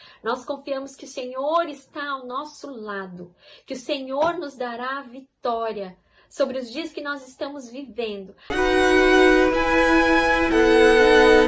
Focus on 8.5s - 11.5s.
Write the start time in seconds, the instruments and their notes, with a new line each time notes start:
8.50 cello D#4, viola F#4, violin F#5
8.56 violin B4
9.50 cello E4, viola E4, violin G#5
10.49 cello B3, violin A4 F#5
10.99 viola D#4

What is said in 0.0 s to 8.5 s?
Nós confiamos que o Senhor está ao nosso lado, que o Senhor nos dará a vitória sobre os dias que nós estamos vivendo.